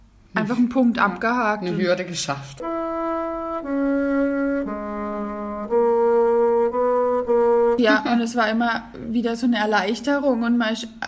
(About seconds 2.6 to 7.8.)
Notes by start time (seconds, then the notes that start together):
2.60 E4
3.63 C#4
4.65 G#3
5.68 A#3
6.71 B3
7.26 A#3